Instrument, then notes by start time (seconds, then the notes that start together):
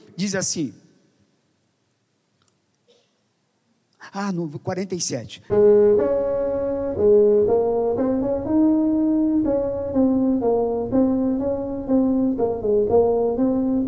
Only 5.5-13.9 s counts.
tuba
5.50 G#3
5.97 C#4
6.97 G#3
7.47 A#3
7.97 C4
8.21 C#4
8.45 D#4
9.45 C#4
9.93 C4
10.41 A#3
10.91 C4
11.39 C#4
11.87 C4
12.38 A#3
12.62 G#3
12.89 A#3
13.37 C4